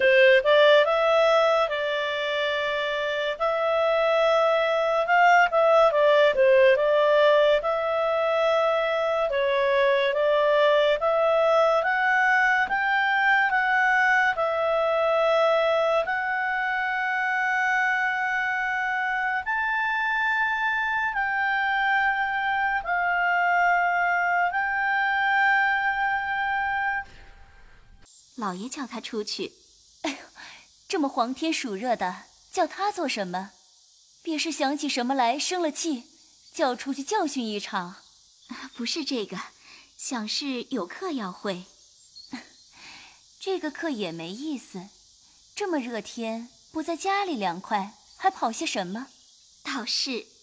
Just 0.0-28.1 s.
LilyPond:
\new Staff \with { instrumentName = "clarinet" } { \time 4/4 \tempo 4 = 71 c''8 d''8 e''4 d''2 | e''2 f''8 e''8 d''8 c''8 | d''4 e''2 cis''4 | d''4 e''4 fis''4 g''4 |
fis''4 e''2 fis''4~ | fis''2. a''4~ | a''4 g''2 f''4~ | f''4 g''2. | }